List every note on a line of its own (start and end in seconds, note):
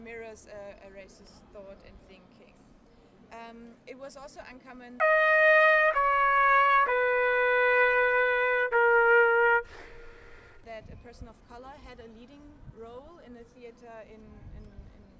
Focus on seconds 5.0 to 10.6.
5.00 5.92 D#5
5.94 6.86 C#5
6.87 8.71 B4
8.72 9.64 A#4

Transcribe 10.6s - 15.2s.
that a person of color had a leading role in a theater in, in